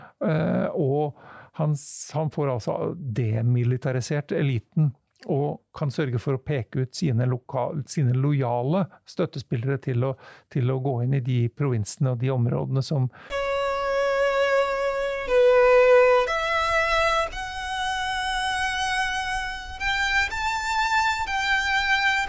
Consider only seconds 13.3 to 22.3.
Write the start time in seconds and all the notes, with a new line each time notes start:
13.30 C#5
15.28 B4
16.26 E5
17.32 F#5
19.79 G5
20.30 A5
21.26 G5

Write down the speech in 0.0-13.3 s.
Eh, og han, han får altså demilitarisert eliten og kan sørge for å peke ut sine, lokale, sine lojale støttespillere til å, til å, gå inn i de provinsene og de områdene som,